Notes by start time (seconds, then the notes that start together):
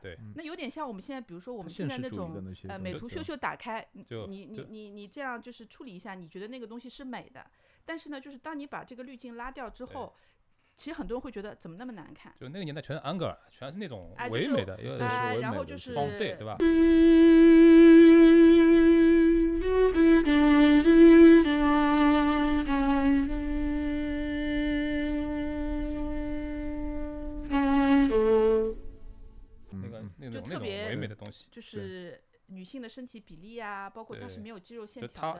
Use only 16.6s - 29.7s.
16.60 E4
19.61 F#4
19.94 E4
20.24 D4
20.84 E4
21.44 D4
22.66 C#4
23.27 D4
27.50 C#4
28.10 A3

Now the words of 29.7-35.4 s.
那个那种那种唯美的东西，就是。女性的身体比例啊，包括她是没有肌肉线条的。